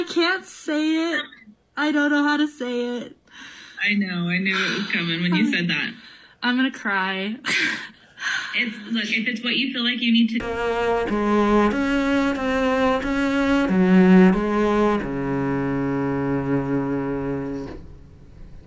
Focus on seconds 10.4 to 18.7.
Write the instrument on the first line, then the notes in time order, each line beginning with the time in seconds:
cello
10.40 A#3
11.09 G#3
11.71 C#4
12.35 C4
13.03 C#4
13.68 F#3
14.33 G#3
15.02 C#3